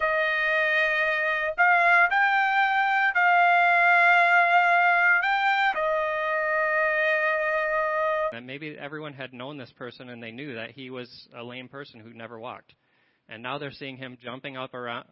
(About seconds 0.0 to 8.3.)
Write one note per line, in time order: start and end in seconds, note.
0.00 1.54 D#5
1.57 2.09 F5
2.10 3.14 G5
3.14 5.22 F5
5.22 5.74 G5
5.75 8.32 D#5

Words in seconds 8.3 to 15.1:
that maybe everyone had known this person and they knew that he was a lame person who never walked. And now they're seeing him jumping up around,